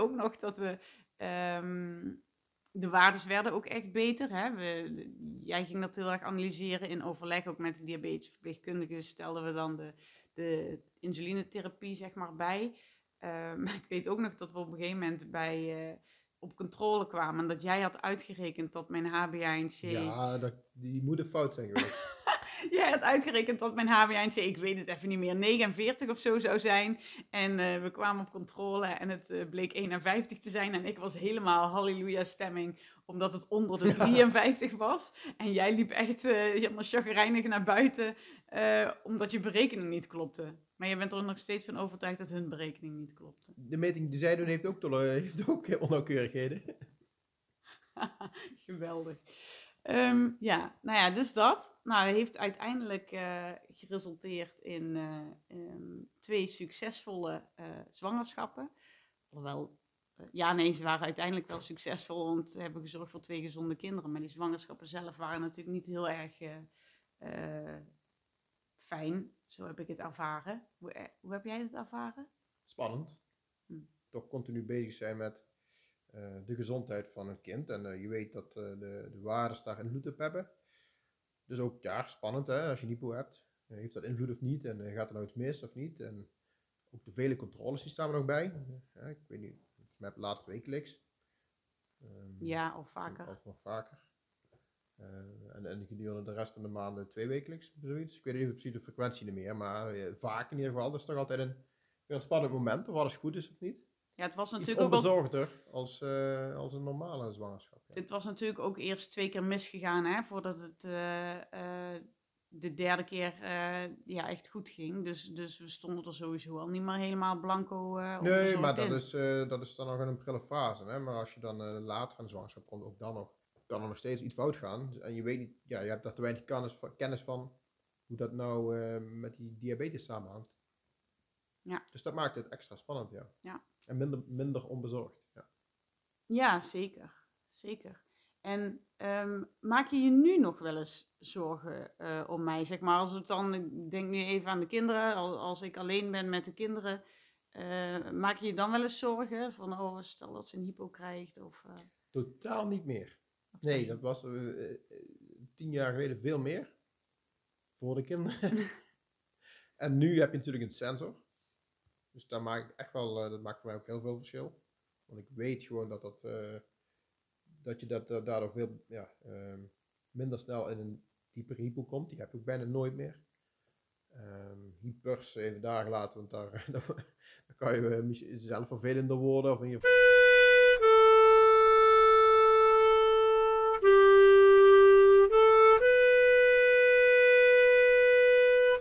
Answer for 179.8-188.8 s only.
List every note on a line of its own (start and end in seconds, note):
179.83 180.79 B4
180.79 183.79 A4
183.82 185.30 G4
185.30 185.80 A4
185.80 188.80 B4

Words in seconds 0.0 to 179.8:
ook nog dat we. ehm, de waardes werden ook echt beter. Hè? We, de- jij ging dat heel erg analyseren in overleg ook met de diabetesverpleegkundige. Stelden we dan de, de insulinetherapie zeg maar bij. Ehm, ik weet ook nog dat we op een gegeven moment bij, uh, op controle kwamen. En dat jij had uitgerekend dat mijn HbA1c... Ja, dat, die moet een fout zijn geweest. Jij had uitgerekend dat mijn HbA1c, ik weet het even niet meer, 49 of zo zou zijn. En uh, we kwamen op controle en het uh, bleek 51 te zijn. En ik was helemaal halleluja stemming, omdat het onder de 53 ja. was. En jij liep echt uh, helemaal chagrijnig naar buiten, omdat je berekening niet klopte. Maar je bent er nog steeds van overtuigd dat hun berekening niet klopte. De meting die zij doen heeft ook, heeft ook onnauwkeurigheden. Geweldig. Um, ja, nou ja, dus dat. Nou, heeft uiteindelijk uh, geresulteerd in uh, um, twee succesvolle uh, zwangerschappen. Alhoewel, ja, nee, ze waren uiteindelijk wel succesvol, want ze hebben gezorgd voor twee gezonde kinderen. Maar die zwangerschappen zelf waren natuurlijk niet heel erg fijn. Zo heb ik het ervaren. Hoe, hoe heb jij het ervaren? Spannend. Hm. Toch continu bezig zijn met de gezondheid van een kind. En uh, je weet dat uh, de, de waarden daar invloed op hebben. Dus ook daar spannend, hè, als je hypo hebt. heeft dat invloed of niet? En gaat er nou iets mis of niet? En ook de vele controles die staan er nog bij. ik weet niet, met laatst wekelijks. Um, ja, of vaker. Of nog vaker. en, en gedurende de rest van de maanden twee wekelijks, zoiets. Ik weet niet precies de frequentie meer, maar vaak in ieder geval. Dat is toch altijd een, een spannend moment, of alles goed is of niet. Ja, het was natuurlijk Iets onbezorgder ook als, uh, als een normale zwangerschap. Ja. Het was natuurlijk ook eerst twee keer misgegaan, hè, voordat het uh, uh, de derde keer ja, echt goed ging. Dus, dus we stonden er sowieso al niet meer helemaal blanco Nee, maar dat is, dat is dan nog in een prille fase. Hè? Maar als je dan later aan de zwangerschap komt, ook dan nog, kan er nog steeds iets fout gaan. En je weet niet, ja, je hebt daar te weinig kennis van, kennis van hoe dat nou met die diabetes samenhangt. Ja. Dus dat maakt het extra spannend, ja. Ja. En minder, minder onbezorgd. Ja, ja zeker. Zeker. En um, maak je je nu nog wel eens zorgen uh, om mij? Zeg maar, als het dan, ik denk nu even aan de kinderen, als, als ik alleen ben met de kinderen, uh, maak je je dan wel eens zorgen? Van, oh, stel dat ze een hypo krijgt? Of, uh... Totaal niet meer. Nee, dat was tien jaar geleden veel meer. Voor de kinderen. en nu heb je natuurlijk een sensor. Dus daar maak ik echt wel, uh, dat maakt voor mij ook heel veel verschil. Want ik weet gewoon dat, dat, uh, dat je dat, uh, daardoor veel ja, ehm, minder snel in een dieper hypo komt. Die heb ik bijna nooit meer. Hypers even dagen later, want daar, kan je zelf vervelender worden of in ieder